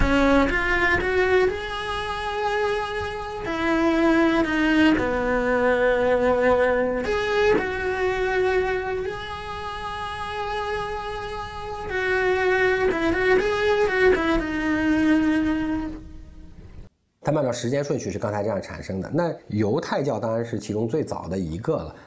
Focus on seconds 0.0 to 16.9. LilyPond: \new Staff \with { instrumentName = "cello" } { \time 4/4 \tempo 4 = 121 cis'4 f'4 fis'4 gis'4~ | gis'2. e'4~ | e'4 dis'4 b2~ | b2~ b16 gis'4 fis'8.~ |
fis'2~ fis'16 gis'4.~ gis'16~ | gis'1 | fis'2 e'8 fis'8 gis'4 | fis'8 e'8 dis'2. | }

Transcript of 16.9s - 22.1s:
他们按照时间顺序是刚才这样产生的。那犹太教当然是其中最早的一个了。